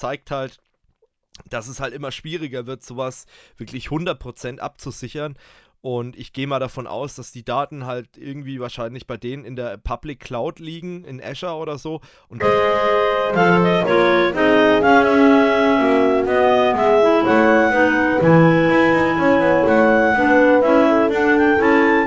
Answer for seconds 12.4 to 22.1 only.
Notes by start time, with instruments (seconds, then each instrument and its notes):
12.40 double bass G#3, clarinet G#4 D#5, horn C5
13.34 double bass F3, clarinet A4 F5
13.63 clarinet D#5
13.84 double bass A#3, clarinet F4 C#5, horn A#4
14.33 double bass C4, clarinet D#4 D#5, horn G#4
14.82 clarinet C#4 F5, double bass C#4
15.03 clarinet E5
15.78 double bass A#3, horn F#4
16.25 double bass B3, clarinet B3 D#5
16.73 double bass G#3, horn G#4, clarinet E5
17.01 clarinet E4
17.23 double bass A3, horn C#5, clarinet F#5
17.70 double bass B3, clarinet D#4, horn B4
18.21 double bass E3, clarinet E4 G#5
18.69 double bass E4
18.92 double bass D#4
19.17 double bass C#4, horn C#5
19.39 double bass B3
19.66 double bass A3, clarinet F#5
20.13 double bass B3, clarinet D4, horn B4
20.61 double bass C#4, clarinet E4 E5
20.88 horn A4
21.09 double bass D4, clarinet D4 F#5
21.37 clarinet G5
21.57 double bass C#4, clarinet E4 A5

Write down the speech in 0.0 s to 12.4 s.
zeigt halt, dass es halt immer schwieriger wird, sowas wirklich 100% abzusichern. Und ich gehe mal davon aus, dass die Daten halt irgendwie wahrscheinlich bei denen in der Public Cloud liegen, in Azure oder so. Und